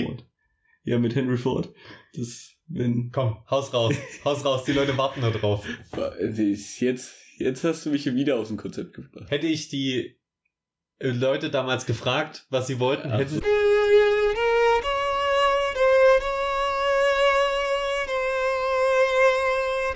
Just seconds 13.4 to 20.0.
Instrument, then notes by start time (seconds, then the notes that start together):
violin
13.43 G#4
14.34 A#4
14.83 C#5
15.74 C5
16.20 C#5
18.07 C5